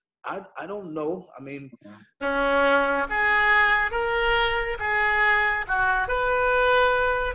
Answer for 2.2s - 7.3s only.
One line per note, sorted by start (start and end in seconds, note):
2.20 3.07 C#4
3.09 3.91 G#4
3.91 4.77 A#4
4.79 5.65 G#4
5.67 6.07 F#4
6.07 7.34 B4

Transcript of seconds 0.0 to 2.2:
I, I don't know. I mean, yeah.